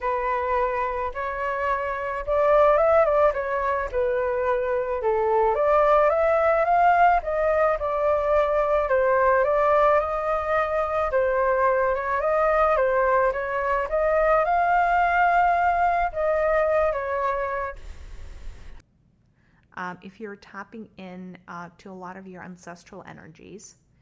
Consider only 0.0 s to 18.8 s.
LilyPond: \new Staff \with { instrumentName = "flute" } { \time 4/4 \tempo 4 = 108 b'2 cis''2 | d''4 e''8 d''8 cis''4 b'4~ | b'4 a'4 d''4 e''4 | f''4 dis''4 d''2 |
c''4 d''4 dis''2 | c''4. cis''8 dis''4 c''4 | cis''4 dis''4 f''2~ | f''4 dis''4. cis''4. | }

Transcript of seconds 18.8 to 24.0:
Um, if you're tapping in uh, to a lot of your ancestral energies,